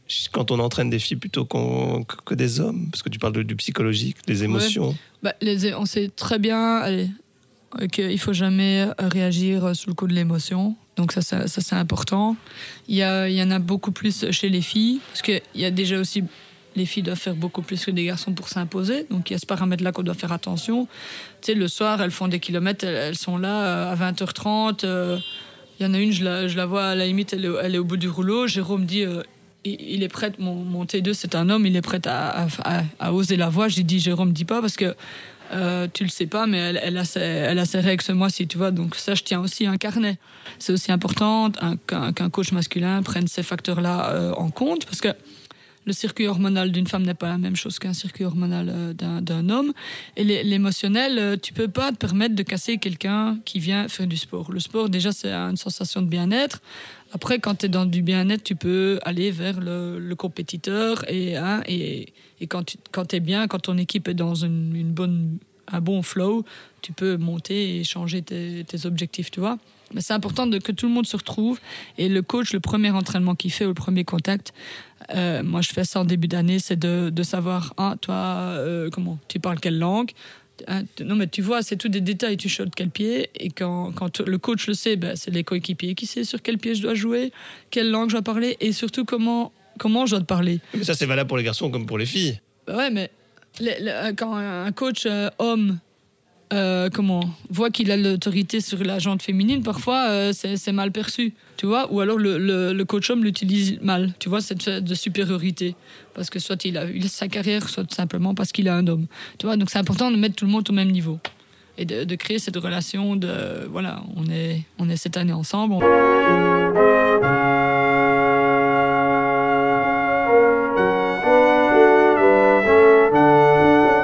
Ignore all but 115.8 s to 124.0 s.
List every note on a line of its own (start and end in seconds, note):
115.80 116.26 A#3
115.80 116.74 C#4
115.80 116.02 F4
115.80 116.73 C#5
116.02 116.25 F#4
116.25 116.73 F3
116.25 120.24 G#4
116.74 117.22 G#3
116.74 117.20 C4
116.74 117.21 D#5
117.20 119.81 C#3
117.20 121.22 C#4
117.20 120.75 F5
119.81 120.28 C#4
120.24 120.76 A#3
120.24 121.19 A#4
120.75 121.23 F#3
120.75 122.16 F#5
121.22 121.70 B3
121.22 122.64 D4
121.22 121.71 B4
121.71 122.17 A3
121.71 122.19 F#4
122.16 122.65 G3
122.16 122.63 B4
122.16 123.11 E5
122.63 123.11 A3
122.63 123.10 C#4
122.63 124.04 A4
123.10 123.59 D3
123.10 124.04 D4
123.10 124.04 F#5
123.61 123.84 D4
123.85 124.04 C#4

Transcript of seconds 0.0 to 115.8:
quand on entraîne des filles plutôt que des hommes Parce que tu parles du psychologique, des émotions. Bah, les, on sait très bien qu'il ne faut jamais réagir sous le coup de l'émotion. Donc ça, c'est important. Il y, en a beaucoup plus chez les filles, parce qu'il y a déjà aussi... Les filles doivent faire beaucoup plus que des garçons pour s'imposer. Donc il y a ce paramètre-là qu'on doit faire attention. Tu sais, le soir, elles font des kilomètres, elles, sont là à 20h30. Euh, il y en a une, je la, vois à la limite, elle est, au bout du rouleau. Jérôme dit il est prêt, mon, mon T2 c'est un homme, il est prêt à, à, oser la voix. J'ai dit Jérôme, dis pas parce que euh, tu le sais pas, mais elle, a ses, règles ce mois-ci, tu vois. Donc ça, je tiens aussi un carnet. C'est aussi important qu'un coach masculin prenne ces facteurs-là euh, en compte parce que le circuit hormonal d'une femme n'est pas la même chose qu'un circuit hormonal euh, d'un homme. Et l'émotionnel, tu peux pas te permettre de casser quelqu'un qui vient faire du sport. Le sport, déjà, c'est une sensation de bien-être. Après, quand tu es dans du bien-être, tu peux aller vers le, compétiteur. Et, hein, et, et, quand tu es bien, quand ton équipe est dans une, bonne, un bon flow, tu peux monter et changer tes, objectifs, tu vois. Mais c'est important que tout le monde se retrouve. Et le coach, le premier entraînement qu'il fait ou le premier contact, euh, moi je fais ça en début d'année, c'est de, savoir, ah, toi, euh, comment, tu parles quelle langue? hein, non, mais tu vois, c'est tout des détails. Tu de quel pied. Et quand, quand le coach le sait, ben, c'est les coéquipiers qui savent sur quel pied je dois jouer, quelle langue je dois parler et surtout comment, comment je dois te parler. Mais ça, c'est valable pour les garçons comme pour les filles. Ben ouais, mais quand un coach euh, homme euh, comment voit qu'il a l'autorité sur la féminine, parfois euh, c'est mal perçu, tu vois, ou alors le, coach homme l'utilise mal, tu vois, cette de supériorité, parce que soit il a eu sa carrière, soit simplement parce qu'il est un homme, tu vois, donc c'est important de mettre tout le monde au même niveau. Et de, créer cette relation de voilà, on est on est cette année ensemble, on